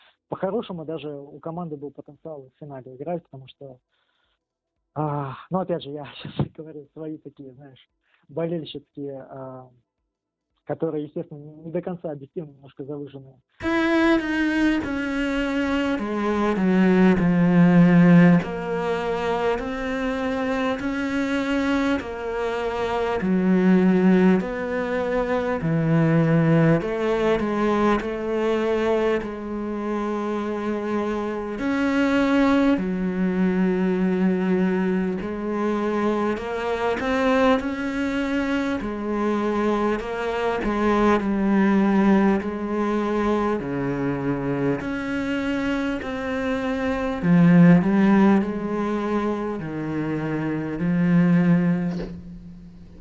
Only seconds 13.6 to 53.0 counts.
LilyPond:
\new Staff \with { instrumentName = "cello" } { \time 4/4 \tempo 4 = 50 e'8 dis'8 cis'4 gis8 fis8 f4 | ais4 c'4 cis'4 ais4 | fis4 b4 e4 a8 gis8 | a4 gis2 cis'4 |
fis2 gis4 ais8 c'8 | cis'4 gis4 ais8 gis8 g4 | gis4 cis4 cis'4 c'4 | f8 g8 gis4 dis4 f4 | }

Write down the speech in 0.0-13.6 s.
по-хорошему даже у команды был потенциал в финале играть, потому что, а, ну, опять же, я сейчас говорю свои такие, знаешь, болельщицкие, а, которые, естественно, не до конца объективно немножко завышенные,